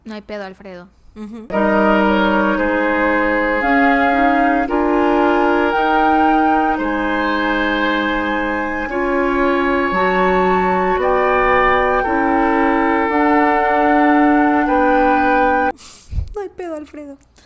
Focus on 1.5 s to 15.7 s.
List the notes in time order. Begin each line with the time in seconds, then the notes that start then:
1.50 G3 D#4 A#4 D#5
2.07 C#5
2.57 G#3 G#4 C5
3.61 C#4 F5
4.12 D#4
4.67 D4 F4 A#4 G#5
5.71 D#4 G5
6.77 G#3 C5 G#5
8.87 C#4 F4 C#5
9.91 F#3 F#4 A5
10.96 B3 D5 G5
12.03 C#4 E4 A4
13.08 D4 F#5
14.66 B3 B4 G5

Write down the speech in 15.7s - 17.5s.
No hay pedo, Alfredo.